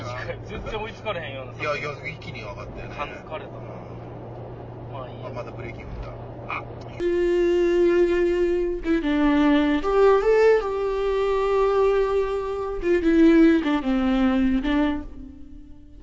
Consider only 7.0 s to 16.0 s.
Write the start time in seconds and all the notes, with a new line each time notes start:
7.00 F4
8.84 E4
9.02 D4
9.82 G4
10.22 A4
10.60 G4
12.82 F4
13.02 E4
13.64 D4
13.82 C4
14.62 D4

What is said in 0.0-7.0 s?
マジかよ。全然追いつかれへんような。いやいや、一気に上がったよね。感づかれたなうんまあいいや。あ、まだブレーキ踏んだ。